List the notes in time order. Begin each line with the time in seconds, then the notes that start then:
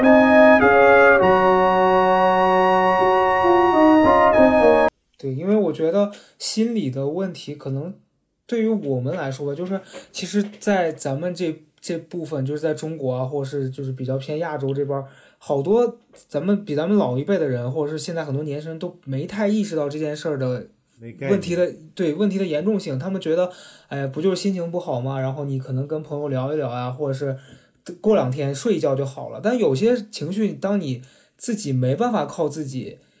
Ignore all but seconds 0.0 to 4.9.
0.00 C4 D#4 D#5 G#5
0.59 C#4 G#4 C#5 F5
1.18 F#3 F#4 A#5
2.99 F#4
3.43 F4
3.72 D#4 D#5
4.03 C#4 F4
4.32 C4 D#4 G#5
4.60 A#3 C#5